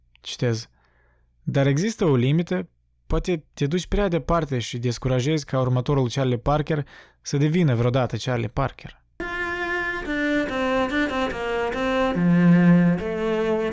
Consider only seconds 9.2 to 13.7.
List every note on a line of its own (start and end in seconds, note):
9.20 10.04 F4
10.05 10.47 D4
10.49 10.90 C4
10.90 11.09 D4
11.09 11.30 C4
11.31 11.73 A#3
11.73 12.14 C4
12.14 12.98 F3
12.99 13.72 A3